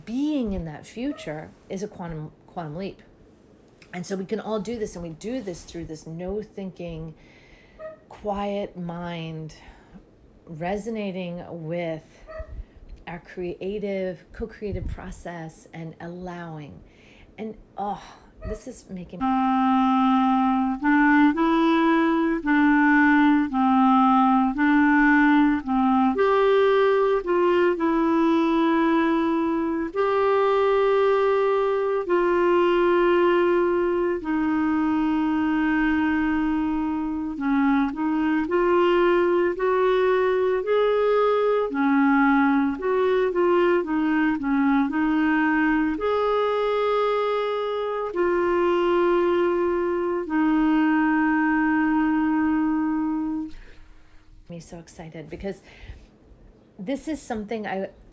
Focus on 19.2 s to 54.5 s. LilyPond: \new Staff \with { instrumentName = "clarinet" } { \time 4/4 \tempo 4 = 56 c'4. d'8 e'4 d'4 | c'4 d'4 c'8 g'4 f'8 | e'2 g'2 | f'2 dis'2~ |
dis'4 cis'8 dis'8 f'4 fis'4 | gis'4 cis'4 fis'8 f'8 dis'8 cis'8 | dis'4 gis'2 f'4~ | f'4 dis'2. | }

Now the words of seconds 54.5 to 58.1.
me so excited because this is something I